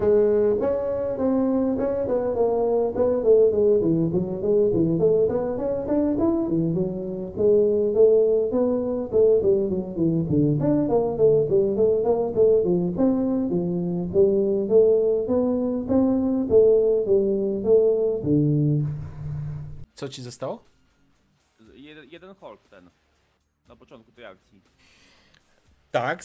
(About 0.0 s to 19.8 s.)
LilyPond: \new Staff \with { instrumentName = "tuba" } { \time 4/4 \tempo 4 = 102 gis4 cis'4 c'4 cis'8 b8 | ais4 b8 a8 gis8 e8 fis8 gis8 | e8 a8 b8 cis'8 d'8 e'8 e8 fis8~ | fis8 gis4 a4 b4 a8 |
g8 fis8 e8 d8 d'8 ais8 a8 g8 | a8 ais8 a8 f8 c'4 f4 | g4 a4 b4 c'4 | a4 g4 a4 d4 | }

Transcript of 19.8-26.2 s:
Co ci zostało? Jeden, jeden hold ten. Na początku tej akcji. Tak,